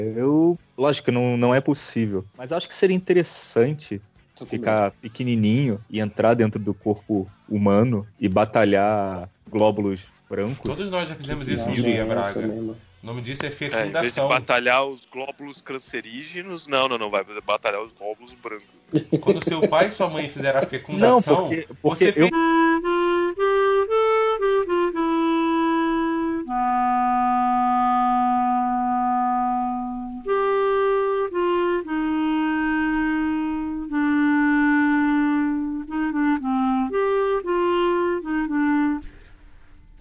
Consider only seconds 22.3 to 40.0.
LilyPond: \new Staff \with { instrumentName = "clarinet" } { \time 4/4 \tempo 4 = 115 e'4 f'4 g'4 a'4 | g'8 f'8 e'2. | b1~ | b2.~ b16 g'8.~ |
g'4~ g'16 f'4 dis'4.~ dis'16~ | dis'2~ dis'16 d'4.~ d'16~ | d'2 dis'8 d'8 c'4 | g'4 f'4. dis'8 d'4 | }